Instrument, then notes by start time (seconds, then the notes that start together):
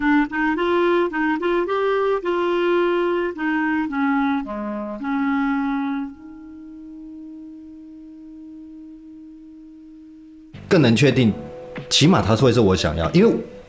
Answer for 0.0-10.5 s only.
clarinet
0.00 D4
0.30 D#4
0.56 F4
1.10 D#4
1.39 F4
1.66 G4
2.22 F4
3.35 D#4
3.88 C#4
4.44 G#3
4.99 C#4
6.11 D#4